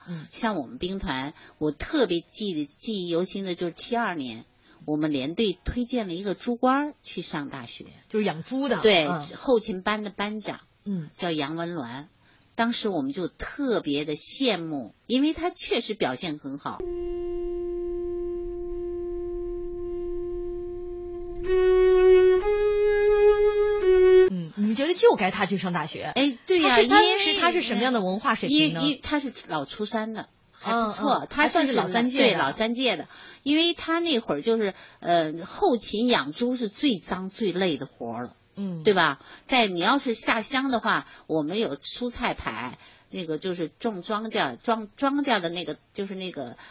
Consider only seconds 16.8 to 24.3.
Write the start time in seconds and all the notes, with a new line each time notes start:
16.80 F4
21.46 F#4
22.41 G#4
23.81 F#4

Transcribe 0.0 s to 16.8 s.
嗯像我们兵团，我特别记得记忆犹新的就是七二年，我们连队推荐了一个猪官去上大学，就是养猪的，对，后勤班的班长，嗯，叫杨文鸾。当时我们就特别的羡慕，因为他确实表现很好。